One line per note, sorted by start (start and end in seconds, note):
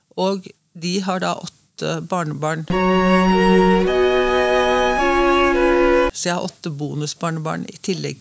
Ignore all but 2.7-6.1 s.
2.70 3.85 F#3
2.70 4.96 F#4
2.70 3.28 C#5
2.70 3.84 A#5
3.31 3.86 A#4
3.85 4.96 B3
3.85 4.98 D#5
3.85 6.10 G#5
4.96 6.09 C#4
4.96 6.10 F4
4.96 5.54 C#5
5.54 6.10 B4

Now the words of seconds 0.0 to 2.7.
Og de har da åtte barnebarn.